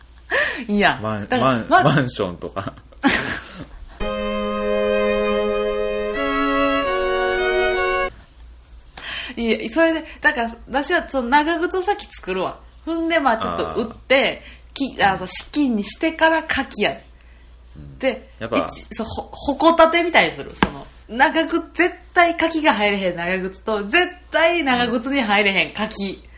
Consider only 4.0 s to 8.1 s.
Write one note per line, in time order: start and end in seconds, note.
4.00 6.14 G#3
4.00 6.84 G#4
4.00 6.15 C5
4.00 6.13 D#5
6.13 6.83 C#4
6.13 7.38 C#5
6.13 6.84 E5
6.83 8.08 A#3
6.83 8.09 F#4
6.83 8.09 F#5
7.38 7.74 D#5
7.75 8.09 C#5